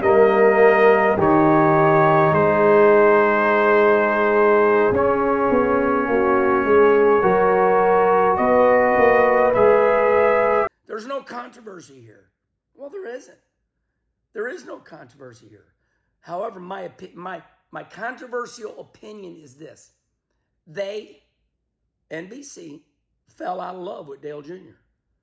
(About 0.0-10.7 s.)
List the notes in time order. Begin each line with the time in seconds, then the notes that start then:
0.00 G3 A#3 A#4 D#5
1.17 D#3 D#4 G4 C#5
2.31 G#3 G#4 C5
4.91 C#4 C#5
5.50 B3
6.07 A#3 F#4
6.64 G#3 G#4
7.21 F#3 F#4 A#4
8.36 B3 B4 D#5
8.97 A#3
9.53 G#3 G#4 E5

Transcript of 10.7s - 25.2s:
There's no controversy here. Well, there isn't. There is no controversy here. However, my, my, my controversial opinion is this. They, NBC, fell out of love with Dale Jr.